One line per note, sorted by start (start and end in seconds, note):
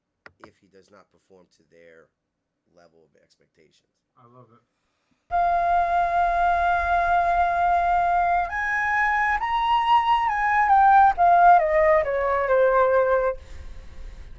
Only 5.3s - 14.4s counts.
5.30 8.49 F5
8.49 9.38 G#5
9.39 10.28 A#5
10.28 10.68 G#5
10.68 11.13 G5
11.17 11.59 F5
11.59 12.03 D#5
12.04 12.48 C#5
12.48 13.36 C5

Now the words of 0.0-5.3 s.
if he does not perform to their level of expectations. I love it.